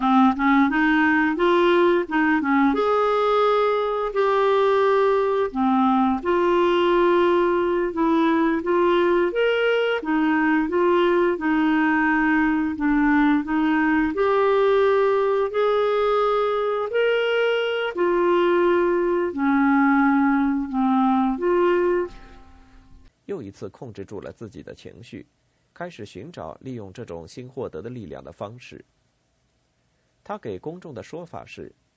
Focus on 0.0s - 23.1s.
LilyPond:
\new Staff \with { instrumentName = "clarinet" } { \time 4/4 \tempo 4 = 87 c'8 cis'8 dis'4 f'4 dis'8 cis'8 | gis'2 g'2 | c'4 f'2~ f'8 e'8~ | e'8 f'4 ais'4 dis'4 f'8~ |
f'8 dis'2 d'4 dis'8~ | dis'8 g'2 gis'4.~ | gis'8 ais'4. f'2 | cis'2 c'4 f'4 | }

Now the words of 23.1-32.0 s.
又一次控制住了自己的情绪。开始寻找利用这种新获得的力量的方式。他给公众的说法是：